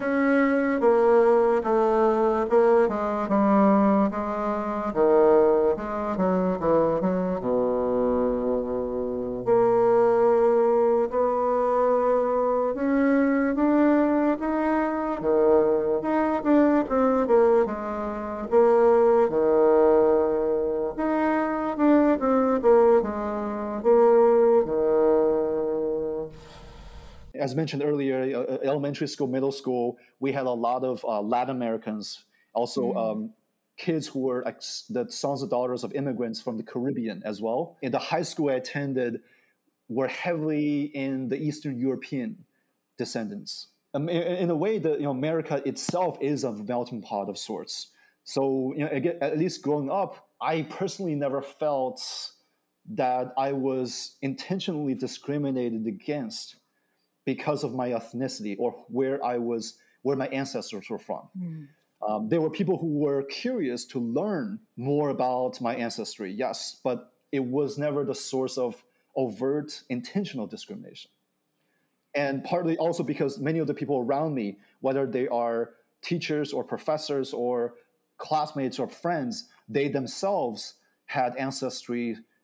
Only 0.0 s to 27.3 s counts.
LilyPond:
\new Staff \with { instrumentName = "bassoon" } { \time 4/4 \tempo 4 = 73 cis'4 ais4 a4 ais8 gis8 | g4 gis4 dis4 gis8 fis8 | e8 fis8 b,2~ b,8 ais8~ | ais4. b2 cis'8~ |
cis'8 d'4 dis'4 dis4 dis'8 | d'8 c'8 ais8 gis4 ais4 dis8~ | dis4. dis'4 d'8 c'8 ais8 | gis4 ais4 dis2 | }